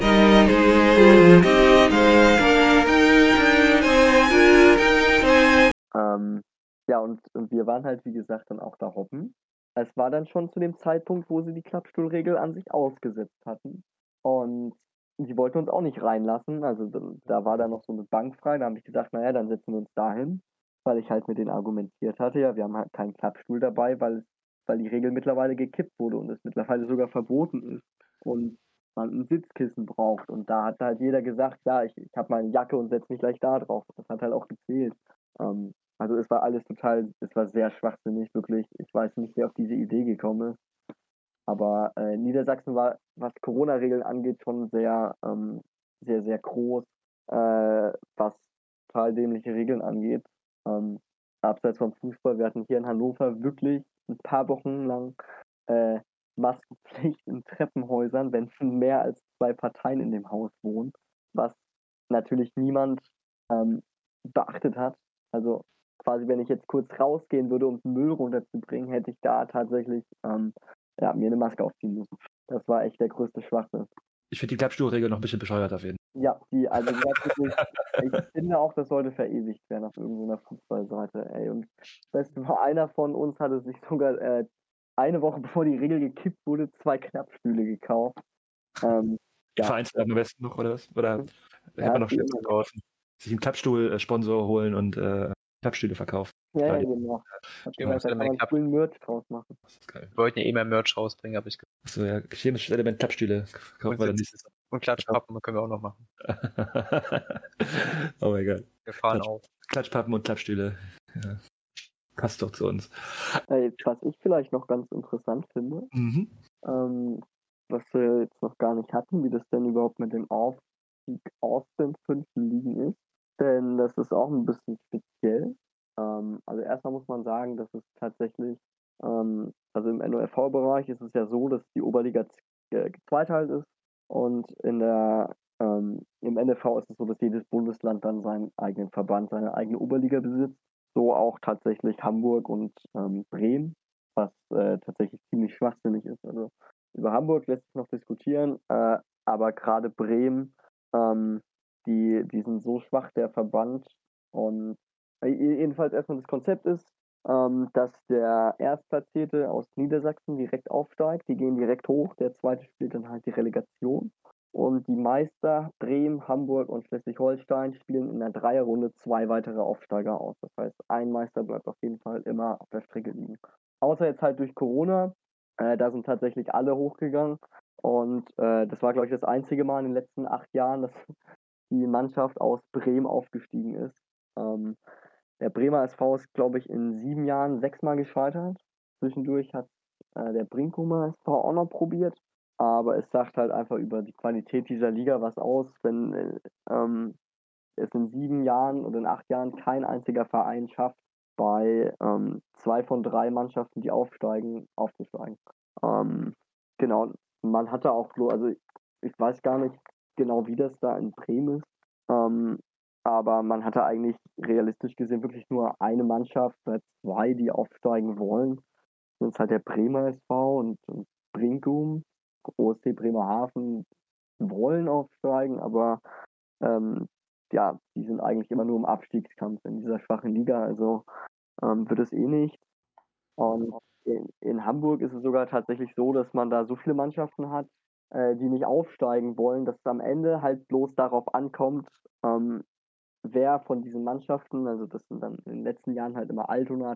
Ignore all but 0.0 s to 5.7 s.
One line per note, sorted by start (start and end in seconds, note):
0.00 0.48 G3
0.00 0.97 D#4
0.00 0.48 A#4
0.00 0.46 D#5
0.46 0.96 G#3
0.46 1.43 G#4
0.46 1.42 C5
0.96 1.19 G3
0.96 1.42 F4
1.19 1.43 F3
1.42 1.90 C4
1.42 2.38 D#4
1.42 1.90 G4
1.42 1.90 D#5
1.90 2.38 G#3
1.90 2.38 C5
1.90 2.86 F5
2.38 2.86 A#3
2.38 2.86 D4
2.38 3.80 A#4
2.86 3.34 D#4
2.86 4.29 D#4
2.86 3.81 G5
3.37 3.84 D4
3.80 4.30 C4
3.80 4.28 C5
3.80 4.76 G#5
4.30 4.78 D4
4.30 4.77 F4
4.30 5.23 A#4
4.77 5.21 D#4
4.77 5.71 D#4
4.77 5.25 G5
5.21 5.69 C4
5.21 5.70 C5
5.27 5.71 G#5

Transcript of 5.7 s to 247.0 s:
Ähm, ja, und, und wir waren halt, wie gesagt, dann auch da hoppen. Es war dann schon zu dem Zeitpunkt, wo sie die Klappstuhlregel an sich ausgesetzt hatten. Und die wollten uns auch nicht reinlassen. Also da, war dann noch so eine Bank frei. Da habe ich gesagt, naja, dann setzen wir uns dahin, weil ich halt mit denen argumentiert hatte, ja, wir haben halt keinen Klappstuhl dabei, weil, weil die Regel mittlerweile gekippt wurde und es mittlerweile sogar verboten ist. Und man ein Sitzkissen braucht. Und da hat halt jeder gesagt, ja, ich, ich habe meine Jacke und setze mich gleich da drauf. Das hat halt auch gezählt. Ähm, also es war alles total, es war sehr schwachsinnig, wirklich. Ich weiß nicht, wer auf diese Idee gekommen ist. Aber äh, Niedersachsen war, was Corona-Regeln angeht, schon sehr, ähm, sehr, sehr groß, äh, was total dämliche Regeln angeht. Ähm, abseits vom Fußball, wir hatten hier in Hannover wirklich ein paar Wochen lang äh, Maskenpflicht in Treppenhäusern, wenn mehr als zwei Parteien in dem Haus wohnen, was natürlich niemand ähm, beachtet hat. Also quasi, wenn ich jetzt kurz rausgehen würde, um den Müll runterzubringen, hätte ich da tatsächlich ähm, ja, mir eine Maske aufziehen müssen. Das war echt der größte Schwachsinn. Ich finde die Klappstuhlregel noch ein bisschen bescheuert auf jeden Fall. Ja, die, also wirklich, ich finde auch, das sollte verewigt werden auf irgendeiner Fußballseite. Ey, und das war einer von uns hatte sich sogar äh, eine Woche bevor die Regel gekippt wurde, zwei Knappstühle gekauft. Ähm, ja. Vereinswerbung am besten noch, oder was? Oder ja, hätte man noch schlechter draußen. Sich einen Klappstuhl-Sponsor holen und äh, Klappstühle verkaufen. Ja, ja, genau. Ja, da kann man coolen Merch draus machen. Das ist geil. Wir wollten ja eh mehr Merch rausbringen, habe ich gesagt. Achso, ja, chemisches Element Klappstühle. Kaufen wir dann nicht. Und Klatschpappen können wir auch noch machen. oh mein Gott. Wir fahren Klatsch, auf. Klatschpappen und Klappstühle. Ja. Passt doch zu uns. Äh, was ich vielleicht noch ganz interessant finde, mhm. ähm, was wir jetzt noch gar nicht hatten, wie das denn überhaupt mit dem Aufstieg aus den fünften Ligen ist. Denn das ist auch ein bisschen speziell. Ähm, also erstmal muss man sagen, dass es tatsächlich, ähm, also im NOFV-Bereich ist es ja so, dass die Oberliga zweiteilt ist und in der ähm, im NFV ist es so, dass jedes Bundesland dann seinen eigenen Verband, seine eigene Oberliga besitzt so auch tatsächlich Hamburg und ähm, Bremen, was äh, tatsächlich ziemlich schwachsinnig ist. Also über Hamburg lässt sich noch diskutieren, äh, aber gerade Bremen, ähm, die, die sind so schwach, der Verband. Und äh, jedenfalls erstmal das Konzept ist, ähm, dass der Erstplatzierte aus Niedersachsen direkt aufsteigt. Die gehen direkt hoch. Der zweite spielt dann halt die Relegation. Und die Meister Bremen, Hamburg und Schleswig-Holstein spielen in der Dreierrunde zwei weitere Aufsteiger aus. Das heißt, ein Meister bleibt auf jeden Fall immer auf der Strecke liegen. Außer jetzt halt durch Corona. Äh, da sind tatsächlich alle hochgegangen. Und äh, das war, glaube ich, das einzige Mal in den letzten acht Jahren, dass die Mannschaft aus Bremen aufgestiegen ist. Ähm, der Bremer SV ist, glaube ich, in sieben Jahren sechsmal gescheitert. Zwischendurch hat äh, der Brinkumer SV auch noch probiert. Aber es sagt halt einfach über die Qualität dieser Liga was aus, wenn ähm, es in sieben Jahren oder in acht Jahren kein einziger Verein schafft, bei ähm, zwei von drei Mannschaften, die aufsteigen, aufzusteigen. Ähm, genau, man hatte auch, also ich weiß gar nicht genau, wie das da in Bremen ist, ähm, aber man hatte eigentlich realistisch gesehen wirklich nur eine Mannschaft, bei zwei, die aufsteigen wollen. Das ist halt der Bremer SV und, und Brinkum. OSC Bremerhaven wollen aufsteigen, aber ähm, ja, die sind eigentlich immer nur im Abstiegskampf in dieser schwachen Liga, also ähm, wird es eh nicht. Und in, in, Hamburg ist es sogar tatsächlich so, dass man da so viele Mannschaften hat, äh, die nicht aufsteigen wollen, dass es am Ende halt bloß darauf ankommt, ähm, wer von diesen Mannschaften, also das sind dann in den letzten Jahren halt immer Altona,